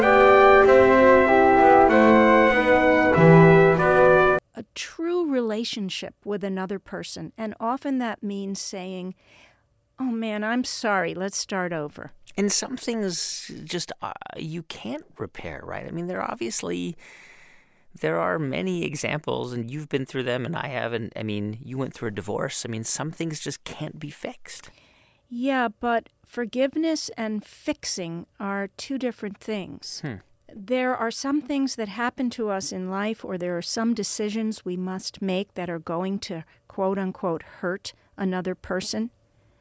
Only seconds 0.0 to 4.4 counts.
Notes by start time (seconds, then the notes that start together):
0.00 B3 G4 D5 G5
0.65 C4 C5 E5
0.97 F#4
1.26 E4 G4
1.59 B3
1.88 A3 C5 F#5
2.49 B3 D#4 B4
3.14 E3 G4 E5
3.75 B3 F#4 D5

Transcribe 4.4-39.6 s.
a, true relationship with another person? And often that means saying, Oh man, I'm sorry, let's start over. And some things just uh, you can't repair, right? I mean, there are obviously there are many examples, and you've been through them, and I have. And I mean, you went through a divorce. I mean, some things just can't be fixed. Yeah, but forgiveness and fixing are two different things. Hmm. There are some things that happen to us in life, or there are some decisions we must make that are going to quote unquote hurt another person.